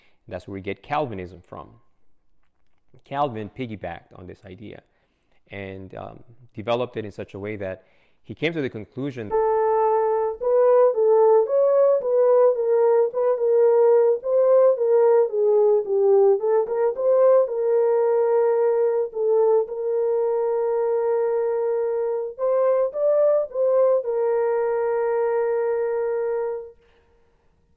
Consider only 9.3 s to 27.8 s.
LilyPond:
\new Staff \with { instrumentName = "horn" } { \time 4/4 \tempo 4 = 110 a'2 b'4 a'4 | cis''4 b'4 ais'4 b'8 ais'8~ | ais'4 c''4 ais'4 gis'4 | g'4 a'8 ais'8 c''4 ais'4~ |
ais'2 a'4 ais'4~ | ais'1 | c''4 d''4 c''4 ais'4~ | ais'1 | }